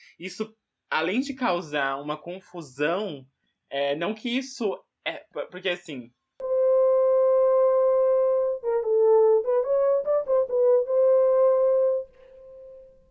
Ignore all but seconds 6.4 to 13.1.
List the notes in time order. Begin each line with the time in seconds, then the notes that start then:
6.40 C5
8.63 A#4
8.83 A4
9.44 B4
9.63 C#5
10.04 D5
10.26 C5
10.49 B4
10.86 C5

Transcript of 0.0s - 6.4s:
isso, além de causar uma confusão, é, não que isso. É, porque assim,